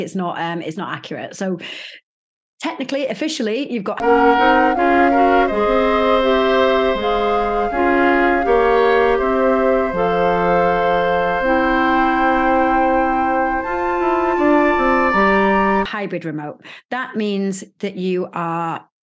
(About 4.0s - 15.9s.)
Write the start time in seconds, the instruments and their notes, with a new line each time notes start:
4.00 bassoon A#3, clarinet C#4, oboe A#4, flute F#5
4.37 bassoon C4, clarinet D#4
4.75 bassoon C#4, clarinet F4, oboe G#4, flute F5
5.11 clarinet F#4, oboe A#4
5.46 bassoon G#3, clarinet G#4, oboe C5, flute D#5
5.66 bassoon C4
6.22 clarinet G4, flute E5
6.94 bassoon G#3, clarinet G#4
7.01 flute F5
7.71 bassoon C#4, clarinet F4, oboe G#4
8.42 bassoon A#3, clarinet G4, oboe C#5
9.18 bassoon C4, oboe C5, flute E5
9.92 bassoon F3, clarinet A4, flute F5
11.39 bassoon C4, clarinet E4, flute G5
13.62 bassoon F4, clarinet F4, flute A5
13.99 bassoon E4
14.37 bassoon D4, oboe D5
14.77 bassoon C4
15.10 bassoon G3, clarinet G4, flute A#5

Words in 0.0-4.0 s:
it's not um it's not accurate. So technically, officially, you've got